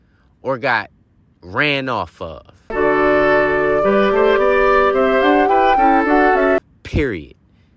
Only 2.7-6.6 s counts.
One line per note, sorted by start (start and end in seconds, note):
2.70 3.83 D3
2.70 3.81 F#4
2.70 3.81 A4
2.70 4.94 D5
3.81 4.11 G3
3.81 5.75 G4
3.81 4.11 B4
4.11 4.37 A3
4.11 4.39 C5
4.37 4.92 B3
4.37 4.93 D5
4.92 5.20 C4
4.92 5.48 C5
4.92 5.21 E5
5.21 5.47 D4
5.21 5.47 F#5
5.47 5.75 E4
5.47 5.76 B4
5.47 6.03 G5
5.76 6.04 C#4
5.76 6.05 E4
5.76 6.58 A4
6.04 6.32 D4
6.04 6.58 F#4
6.04 6.35 F#5
6.33 6.58 C#4
6.33 6.58 E5